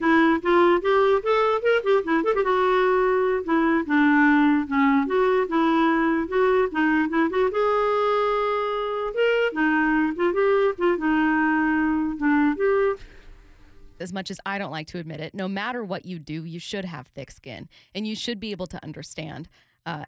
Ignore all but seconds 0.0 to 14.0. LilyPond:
\new Staff \with { instrumentName = "clarinet" } { \time 4/4 \tempo 4 = 148 e'4 f'4 g'4 a'4 | ais'8 g'8 e'8 a'16 g'16 fis'2~ | fis'8 e'4 d'2 cis'8~ | cis'8 fis'4 e'2 fis'8~ |
fis'8 dis'4 e'8 fis'8 gis'4.~ | gis'2~ gis'8 ais'4 dis'8~ | dis'4 f'8 g'4 f'8 dis'4~ | dis'2 d'4 g'4 | }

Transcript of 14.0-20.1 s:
as much as I don't like to admit it, no matter what you do, you should have thick skin and you should be able to understand. Uh,